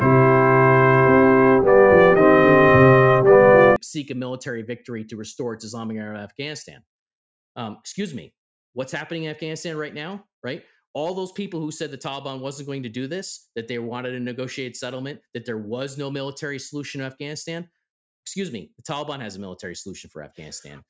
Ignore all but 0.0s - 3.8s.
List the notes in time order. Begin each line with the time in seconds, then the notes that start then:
0.00 C3 E4 G4 C5
1.06 C4
1.62 G3 B3 D5
1.91 F3
2.15 D#3 C4 D#5
2.42 D3
2.73 C3
3.22 G3 B3 D5
3.52 F4